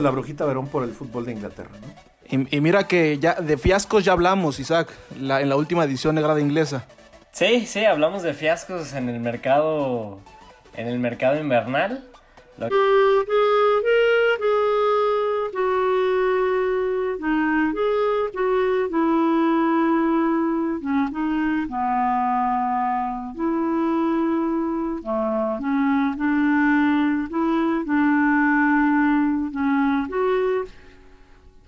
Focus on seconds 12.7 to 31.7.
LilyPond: \new Staff \with { instrumentName = "clarinet" } { \time 4/4 \tempo 4 = 107 g'4 gis'4 ais'4 gis'4~ | gis'4 fis'2. | dis'4 gis'4 fis'4 e'4~ | e'2~ e'8 cis'8 dis'4 |
b2. e'4~ | e'2 a4 cis'4 | d'2 e'4 d'4~ | d'2 cis'4 fis'4 | }